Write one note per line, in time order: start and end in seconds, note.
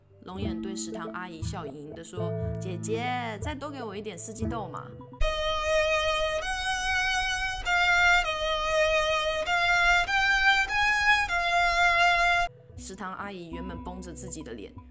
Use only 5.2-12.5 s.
5.21 6.41 D#5
6.41 7.62 F#5
7.65 8.23 F5
8.23 9.45 D#5
9.46 10.06 F5
10.06 10.67 G5
10.68 11.28 G#5
11.28 12.47 F5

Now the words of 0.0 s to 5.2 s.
龙眼对食堂阿姨笑盈盈地说：“姐姐，再多给我一点四季豆嘛。”